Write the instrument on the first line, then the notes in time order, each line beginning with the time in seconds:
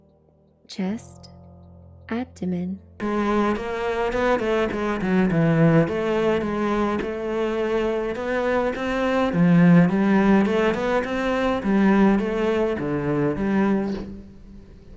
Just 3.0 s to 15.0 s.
cello
3.00 G#3
3.56 A#3
4.12 B3
4.39 A3
4.72 G#3
5.01 F#3
5.31 E3
5.88 A3
6.41 G#3
7.01 A3
8.15 B3
8.75 C4
9.33 F3
9.89 G3
10.46 A3
10.74 B3
11.04 C4
11.63 G3
12.19 A3
12.79 D3
13.36 G3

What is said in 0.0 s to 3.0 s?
chest, abdomen,